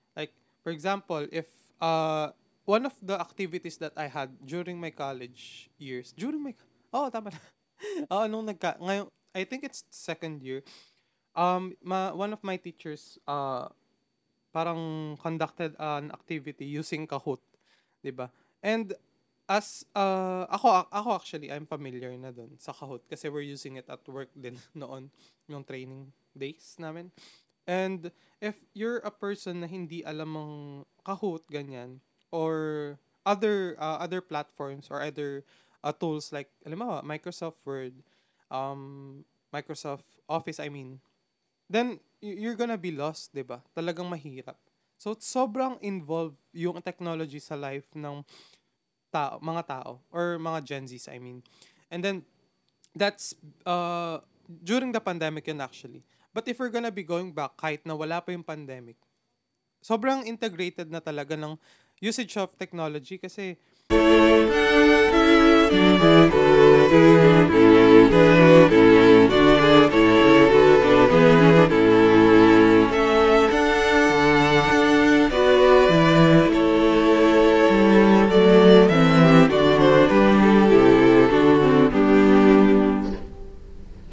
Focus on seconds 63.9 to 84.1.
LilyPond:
<<
  \new Staff \with { instrumentName = "violin" } { \time 4/4 \tempo 4 = 100 cis''4 fis''4 e''4 d''4 | b'2 a'4 b'4 | a'4 d''4 cis''4 b'4~ | b'4 a'2 e''4 |
fis''2. d''4~ | d''4 cis''2. | d''4 e''4 d''8 c''8 b'8 a'8~ | a'2 g'2 | }
  \new Staff \with { instrumentName = "violin" } { \time 4/4 a'2.~ a'8 gis'8 | a'4 gis'4 e'4 gis'8 fis'8 | e'4 fis'8 gis'8 a'2 | gis'4 e'2 a'4~ |
a'2. b'4~ | b'4 a'2.~ | a'4. g'8 fis'4 g'4~ | g'4 fis'4 d'2 | }
  \new Staff \with { instrumentName = "viola" } { \time 4/4 e'4 d'4 e'4 d'8 e'8 | fis'4 e'8 d'8 cis'4 d'4 | cis'4 d'4 e'4 fis'8 d'8 | b8 cis'16 d'16 cis'2. |
d'2. fis'4 | e'1 | a4 c'4 d'2 | e'4 d'8 c'8 b2 | }
  \new Staff \with { instrumentName = "cello" } { \time 4/4 a4 d'4 cis'4 fis8 e8 | d4 e4 a,4 e4 | a,4 d4 a,8 cis8 d8 b,8 | e4 a,2 a4 |
d'4 d4 d'4 b4 | e4 a2 g4 | fis4 e4 d4 g4 | c4 d4 g2 | }
>>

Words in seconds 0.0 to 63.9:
Like for example, if uh, one of the activities that I had during my college years, during my Oh, tama na. Oo, nung nagka ngayon I think it's second year. Um ma, one of my teachers uh parang conducted an activity using Kahoot, 'di ba? And as uh, ako ako actually I'm familiar na doon sa Kahoot kasi we're using it at work din noon yung training days namin. And if you're a person na hindi alam ang Kahoot ganyan or other uh, other platforms or other uh, tools like halimbawa Microsoft Word, um Microsoft Office I mean, then you're gonna be lost, 'di ba? Talagang mahirap. So sobrang involved yung technology sa life ng tao, mga tao or mga Gen Zs I mean. And then that's uh during the pandemic yun actually. But if we're gonna be going back kahit na wala pa yung pandemic, sobrang integrated na talaga ng usage of technology kasi